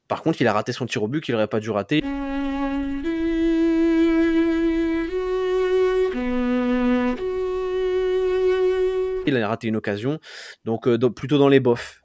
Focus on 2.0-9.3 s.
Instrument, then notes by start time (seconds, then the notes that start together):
viola
2.00 C#4
3.03 E4
5.08 F#4
6.13 B3
7.16 F#4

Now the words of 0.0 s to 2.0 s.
Par contre, il a raté son tir au but qu'il n'aurait pas dû rater.